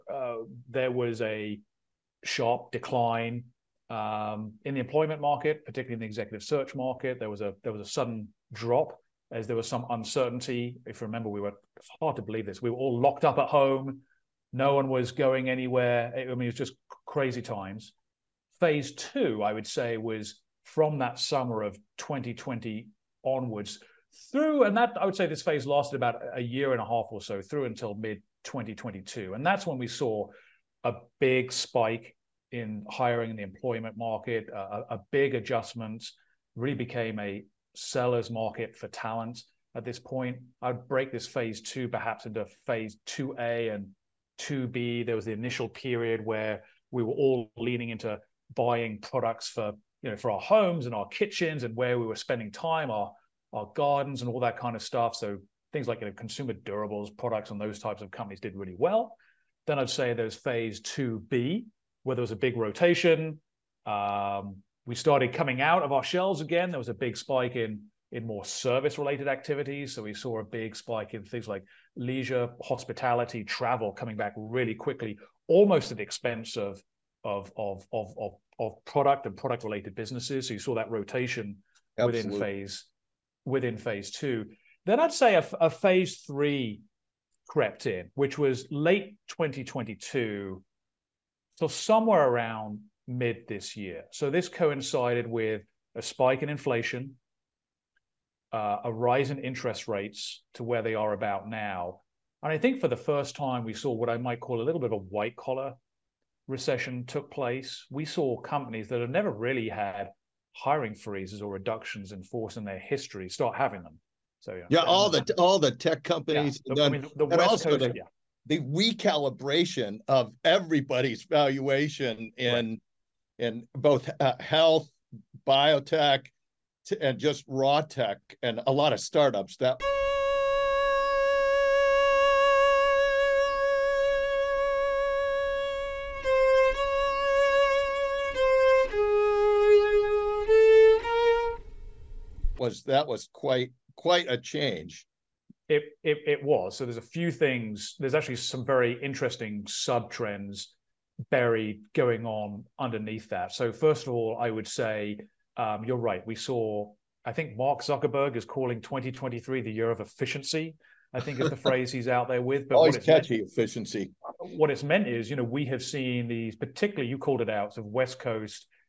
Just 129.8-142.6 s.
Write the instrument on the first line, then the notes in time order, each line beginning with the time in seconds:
violin
129.80 C#5
136.23 C5
136.74 C#5
138.34 C5
138.91 G#4
140.46 A4
141.03 A#4